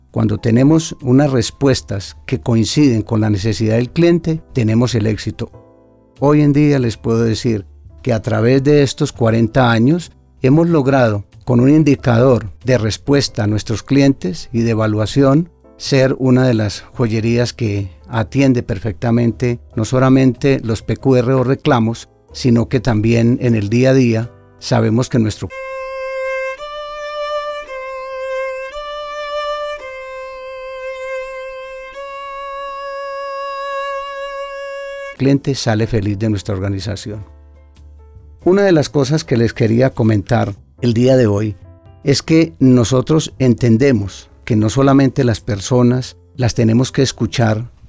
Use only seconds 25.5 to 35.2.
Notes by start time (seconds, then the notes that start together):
25.50 C5
26.58 D5
27.67 C5
28.71 D5
29.80 C5
31.93 C#5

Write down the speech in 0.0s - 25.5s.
cuando tenemos unas respuestas que coinciden con la necesidad del cliente, tenemos el éxito. Hoy en día les puedo decir que a través de estos 40 años hemos logrado, con un indicador de respuesta a nuestros clientes y de evaluación, ser una de las joyerías que atiende perfectamente no solamente los PQR o reclamos, sino que también en el día a día sabemos que nuestro